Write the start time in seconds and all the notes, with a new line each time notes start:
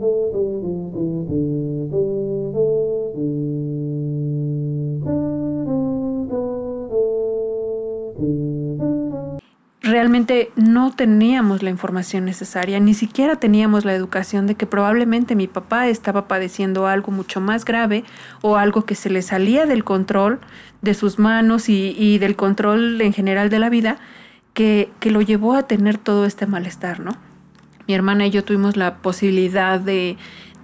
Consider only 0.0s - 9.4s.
0.00 A3
0.33 G3
0.62 F3
0.94 E3
1.28 D3
1.91 G3
2.53 A3
3.14 D3
5.05 D4
5.65 C4
6.29 B3
6.89 A3
8.17 D3
8.78 D4
9.10 C#4